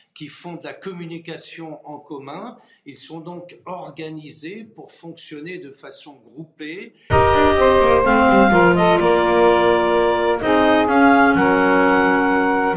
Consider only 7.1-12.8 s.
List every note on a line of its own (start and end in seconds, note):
7.10 7.33 D#4
7.10 8.04 G4
7.10 7.54 A#4
7.10 8.02 D#5
7.33 7.55 D4
7.55 7.79 C4
7.55 8.51 C5
7.80 8.04 A#3
8.04 8.28 A3
8.04 8.50 C4
8.04 8.75 F5
8.29 8.51 G3
8.50 8.98 F3
8.50 10.39 F4
8.50 8.74 A#4
8.75 8.99 A4
8.75 8.97 D#5
8.97 10.41 A#3
8.97 10.41 A#4
8.97 10.39 D5
10.39 10.87 C4
10.39 10.87 D#4
10.39 11.36 G#4
10.39 10.87 D#5
10.87 11.34 C#4
10.87 12.76 C#4
10.87 11.35 F5
11.35 12.77 F#3
11.35 12.77 A#4
11.35 12.76 F#5